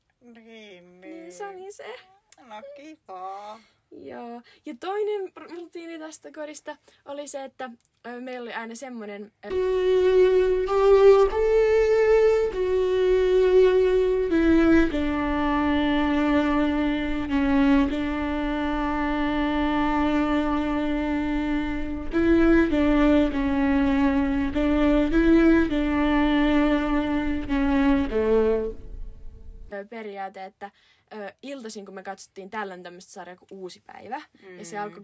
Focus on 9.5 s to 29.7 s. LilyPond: \new Staff \with { instrumentName = "viola" } { \time 4/4 \tempo 4 = 100 fis'2 g'4 a'4~ | a'4 fis'2. | e'4 d'2.~ | d'4 cis'4 d'2~ |
d'1~ | d'4 e'4 d'4 cis'4~ | cis'4 d'4 e'4 d'4~ | d'2 cis'4 a4 | }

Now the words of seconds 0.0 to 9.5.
Niin, Niin niin. se oli se. No kivaa. Joo. Ja toinen rutiini tästä kodista oli se, että meillä oli aina semmoinen